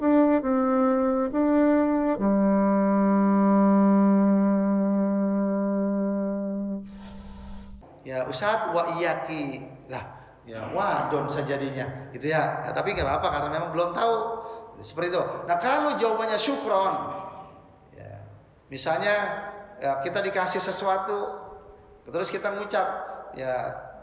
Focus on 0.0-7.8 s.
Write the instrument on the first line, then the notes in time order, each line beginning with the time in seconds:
bassoon
0.00 D4
0.41 C4
1.32 D4
2.18 G3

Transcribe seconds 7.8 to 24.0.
ya Ustaz wa iyaki lah ya wadon sejadinya gitu ya. ya tapi nggak apa-apa karena memang belum tahu. Seperti itu. Nah kalau jawabannya syukron ya misalnya ya, kita dikasih sesuatu Terus kita mengucap ya